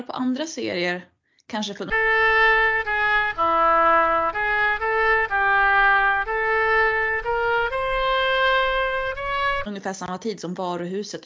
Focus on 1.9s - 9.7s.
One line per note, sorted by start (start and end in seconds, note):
1.90 2.85 A4
2.85 3.33 G#4
3.36 4.33 E4
4.33 4.80 G#4
4.80 5.28 A4
5.29 6.25 G4
6.25 7.22 A4
7.24 7.71 A#4
7.71 9.15 C5
9.15 9.64 C#5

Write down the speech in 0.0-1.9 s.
på andra serier, kanske från